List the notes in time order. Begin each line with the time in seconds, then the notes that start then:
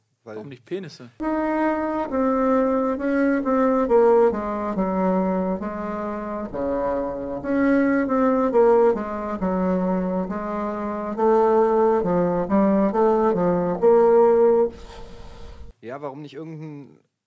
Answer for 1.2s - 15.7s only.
1.20 D#4
2.09 C4
2.97 C#4
3.43 C4
3.88 A#3
4.31 G#3
4.75 F#3
5.59 G#3
6.52 C#3
7.42 C#4
8.07 C4
8.52 A#3
8.94 G#3
9.39 F#3
10.28 G#3
11.15 A3
12.02 F3
12.48 G3
12.92 A3
13.33 F3
13.80 A#3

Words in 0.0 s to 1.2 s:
Weil, Warum nicht Penisse?